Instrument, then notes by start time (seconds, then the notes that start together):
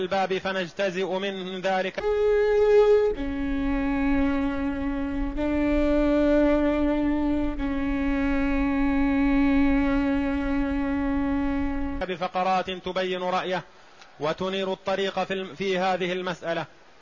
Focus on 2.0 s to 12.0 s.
viola
2.00 G#4
3.16 C#4
5.35 D4
7.57 C#4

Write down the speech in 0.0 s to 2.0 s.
الباب فنجتزئ من ذلك